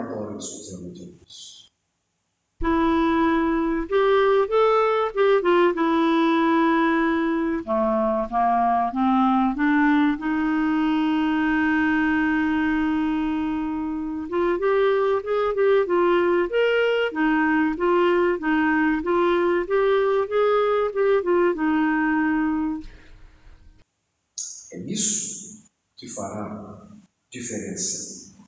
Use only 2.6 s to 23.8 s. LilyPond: \new Staff \with { instrumentName = "clarinet" } { \time 4/4 \tempo 4 = 95 e'2 g'4 a'4 | g'8 f'8 e'2. | a4 ais4 c'4 d'4 | dis'1~ |
dis'2~ dis'8 f'8 g'4 | gis'8 g'8 f'4 ais'4 dis'4 | f'4 dis'4 f'4 g'4 | gis'4 g'8 f'8 dis'2 | }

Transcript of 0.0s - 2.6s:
adoram exclusivamente a Deus.